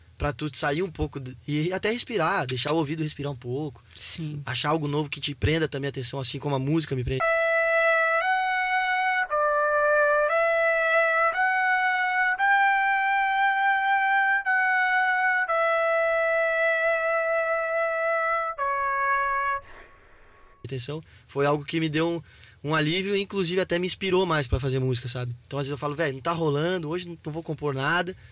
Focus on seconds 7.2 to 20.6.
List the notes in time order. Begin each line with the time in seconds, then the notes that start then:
7.20 E5
8.21 F#5
9.30 D5
10.29 E5
11.33 F#5
12.38 G5
14.45 F#5
15.47 E5
18.57 C#5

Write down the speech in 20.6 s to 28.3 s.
a atenção, foi algo que me deu um, um alívio e inclusive até me inspirou mais pra fazer música, sabe? Então às vezes eu falo, velho, não tá rolando, hoje não vou compor nada,